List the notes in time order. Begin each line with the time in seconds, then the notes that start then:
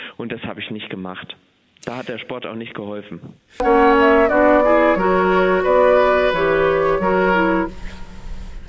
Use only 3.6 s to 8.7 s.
3.60 A#3 C#4 C#5 F#5
4.00 E5
4.28 B3 D4 F#4 D5
4.64 E4 G#4
4.94 F#3 F#4 A#4 C#5
5.63 B3 B4 D5
6.32 E3 G4 C#5
6.99 F#3 F#4 A#4
7.33 E4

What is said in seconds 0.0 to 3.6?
Und das habe ich nicht gemacht. Da hat der Sport auch nicht geholfen.